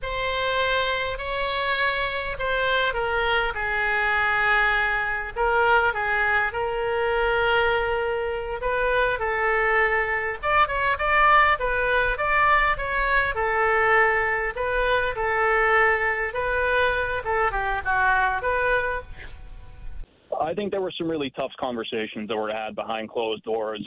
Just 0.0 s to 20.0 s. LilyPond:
\new Staff \with { instrumentName = "oboe" } { \time 4/4 \tempo 4 = 101 c''2 cis''2 | c''4 ais'4 gis'2~ | gis'4 ais'4 gis'4 ais'4~ | ais'2~ ais'8 b'4 a'8~ |
a'4. d''8 cis''8 d''4 b'8~ | b'8 d''4 cis''4 a'4.~ | a'8 b'4 a'2 b'8~ | b'4 a'8 g'8 fis'4 b'4 | }